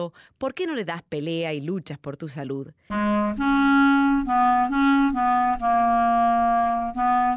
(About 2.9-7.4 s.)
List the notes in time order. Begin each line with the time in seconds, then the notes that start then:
2.90 G#3
3.37 C#4
4.25 B3
4.69 C#4
5.13 B3
5.60 A#3
6.94 B3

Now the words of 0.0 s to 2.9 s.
¿por qué no le das pelea y luchas por tu salud?